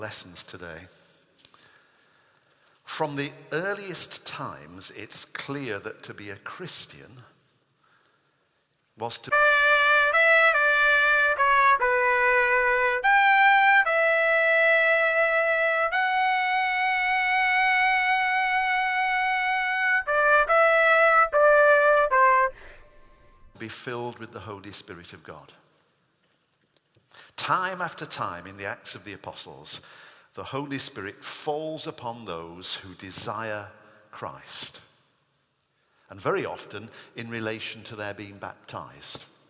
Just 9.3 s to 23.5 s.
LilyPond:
\new Staff \with { instrumentName = "trumpet" } { \time 4/4 \tempo 4 = 145 d''2 e''4 d''4~ | d''4 cis''4 b'2~ | b'4 g''2 e''4~ | e''1 |
fis''1~ | fis''1~ | fis''2 d''4 e''4~ | e''4 d''2 c''4 | }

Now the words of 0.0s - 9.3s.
lessons today. From the earliest times, it's clear that to be a Christian was to